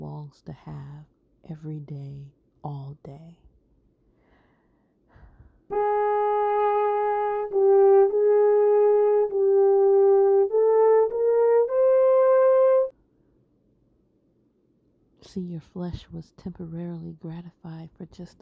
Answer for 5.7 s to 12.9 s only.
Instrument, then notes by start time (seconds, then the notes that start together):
horn
5.70 G#4
7.51 G4
8.09 G#4
9.30 G4
10.49 A4
11.10 A#4
11.68 C5